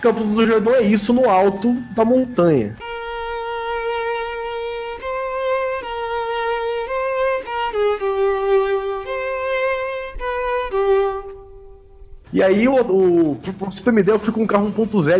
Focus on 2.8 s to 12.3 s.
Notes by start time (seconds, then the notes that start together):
2.80 A#4
5.01 C5
5.82 A#4
6.87 C5
7.46 A#4
7.73 G#4
8.00 G4
9.05 C5
10.19 B4
10.70 G4